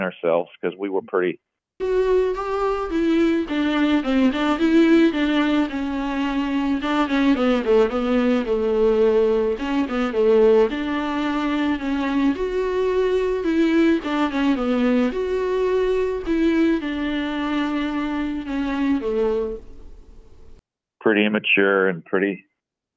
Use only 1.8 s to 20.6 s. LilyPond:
\new Staff \with { instrumentName = "viola" } { \time 4/4 \tempo 4 = 108 fis'4 g'4 e'4 d'4 | c'8 d'8 e'4 d'4 cis'4~ | cis'4 d'8 cis'8 b8 a8 b4 | a2 cis'8 b8 a4 |
d'2 cis'4 fis'4~ | fis'4 e'4 d'8 cis'8 b4 | fis'2 e'4 d'4~ | d'2 cis'4 a4 | }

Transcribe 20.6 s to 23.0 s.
pretty immature and pretty